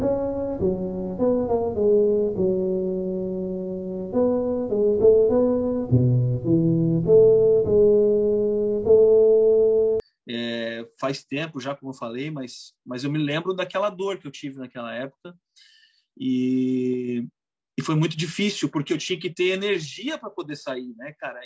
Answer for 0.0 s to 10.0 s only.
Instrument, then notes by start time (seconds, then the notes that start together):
tuba
0.00 C#4
0.60 F#3
1.18 B3
1.48 A#3
1.75 G#3
2.36 F#3
4.13 B3
4.69 G#3
5.00 A3
5.29 B3
5.90 B2
6.44 E3
7.06 A3
7.65 G#3
8.85 A3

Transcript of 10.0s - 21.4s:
É, faz tempo já, como eu falei, mas, mas eu me lembro daquela dor que eu tive naquela época. E, e foi muito difícil, porque eu tinha que ter energia para poder sair, né, cara?